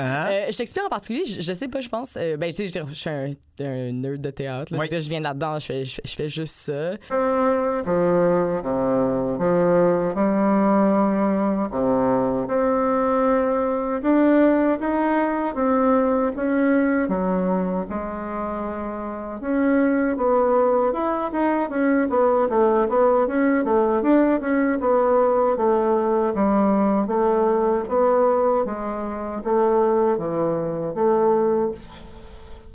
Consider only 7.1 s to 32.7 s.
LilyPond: \new Staff \with { instrumentName = "bassoon" } { \time 4/4 \tempo 4 = 78 c'4 f4 c4 f4 | g2 c4 c'4~ | c'4 d'4 dis'4 c'4 | cis'4 fis4 gis2 |
cis'4 b4 e'8 dis'8 cis'8 b8 | a8 b8 cis'8 a8 d'8 cis'8 b4 | a4 g4 a4 b4 | gis4 a4 e4 a4 | }